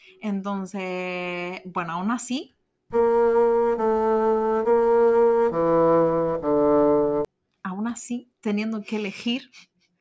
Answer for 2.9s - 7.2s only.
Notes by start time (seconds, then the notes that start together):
2.92 A#3
3.77 A3
4.64 A#3
5.50 E3
6.41 D3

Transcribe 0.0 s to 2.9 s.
Entonces, bueno, aún así,